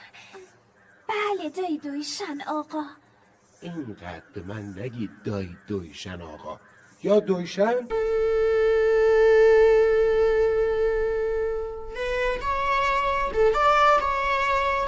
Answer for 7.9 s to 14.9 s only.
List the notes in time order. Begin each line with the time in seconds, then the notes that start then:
7.90 A4
11.95 B4
12.41 C#5
13.33 A4
13.53 D5
14.00 C#5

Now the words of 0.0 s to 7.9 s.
بله دایی دویشن آقا. اینقدر به من نگید دایی دویشن آقا. یا دویشن